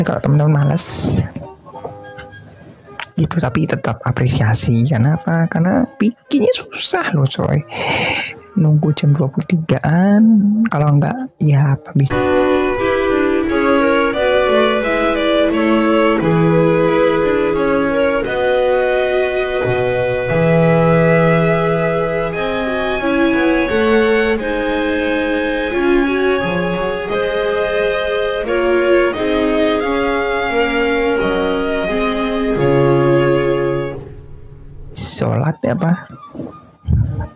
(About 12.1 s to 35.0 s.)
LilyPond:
<<
  \new Staff \with { instrumentName = "violin" } { \time 4/4 \tempo 4 = 88 b'2 cis''4 d''4 | e''8 d''8 cis''4 b'2 | cis''4 dis''2. | e''2. gis''4~ |
gis''4 fis''4 gis''2~ | gis''2 dis''2 | cis''4 dis''4 f''2 | dis''2 cis''2 | }
  \new Staff \with { instrumentName = "clarinet" } { \time 4/4 fis'4 g'4 gis'8 ais'8 b'4~ | b'4 a'4 gis'2~ | gis'8 ais'8 b'2.~ | b'2. dis''4 |
cis''2 c''2 | cis''2 c''2 | ais'4 gis'2 ais'4~ | ais'4 gis'2. | }
  \new Staff \with { instrumentName = "viola" } { \time 4/4 d'4 e'2 fis'4 | e'1~ | e'4 fis'2. | gis'2.~ gis'8 fis'8 |
e'4 a'4 dis'2 | f'8 fis'8 gis'2. | f'4 dis'4 cis'2~ | cis'4 c'4 f'2 | }
  \new Staff \with { instrumentName = "double bass" } { \time 4/4 b4 e'8 d'8 cis'4 b8 a8 | gis4 a4 e4 e'8 d'8 | cis'4 b2 b,4 | e2. c'4 |
cis'8 b8 a4 gis2 | cis'4 f8 fis8 gis2 | ais4 c'4 cis'4 ais4 | fis4 gis4 cis2 | }
>>